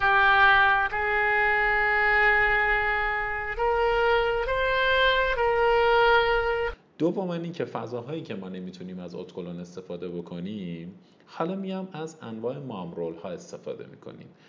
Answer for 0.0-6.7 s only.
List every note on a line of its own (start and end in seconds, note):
0.00 0.89 G4
0.91 3.57 G#4
3.57 4.46 A#4
4.47 5.36 C5
5.36 6.70 A#4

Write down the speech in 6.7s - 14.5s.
دوم این که فضاهایی که ما نمی‌تونیم از اتکلون استفاده بکنیم حالا میام از انواع مامرول ها استفاده می‌کنیم.